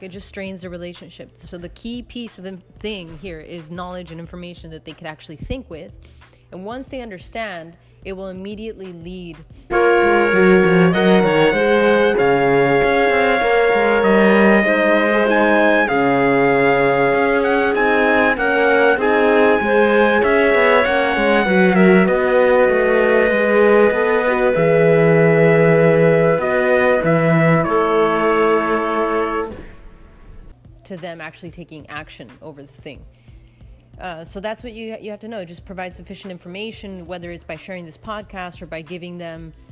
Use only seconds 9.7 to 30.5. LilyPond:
<<
  \new Staff \with { instrumentName = "trumpet" } { \time 4/4 \tempo 4 = 97 cis''2 fis''2 | f''2. dis''4~ | dis''4 gis''4 f''2~ | f''8 fis''8 gis''4 fis''4 gis''4~ |
gis''4 e''4 fis''4. e''8 | dis''1 | e''2. dis''4 | e''4 cis''2. | }
  \new Staff \with { instrumentName = "clarinet" } { \time 4/4 ais'2 dis''8 cis''8 c''4 | cis''1 | c''2 gis'2~ | gis'2 ais'4 gis'4 |
c''4 cis''2 b'8 ais'8 | b'1~ | b'1~ | b'4 a'2. | }
  \new Staff \with { instrumentName = "horn" } { \time 4/4 f'4 fis'4 ais'4 gis'4~ | gis'2 ais'2 | dis'8. gis'16 dis'4 cis'2~ | cis'4 dis'4 cis'4 dis'4 |
gis'2 cis'4 fis'4~ | fis'2 gis'4 a'8 fis'8 | gis'2. fis'4 | e'1 | }
  \new Staff \with { instrumentName = "cello" } { \time 4/4 ais8 gis8 fis8 f8 fis8 dis8 gis4 | cis4 cis'8 c'8 ais8 gis8 g4 | gis2 cis2 | cis'4 c'4 ais4 c'4 |
gis4 cis'8 b8 ais8 gis8 fis4 | b4 a4 gis4 b4 | e2. b4 | e4 a2. | }
>>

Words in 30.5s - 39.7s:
to them actually taking action over the thing. Uh, so that's what you you have to know. Just provide sufficient information, whether it's by sharing this podcast or by giving them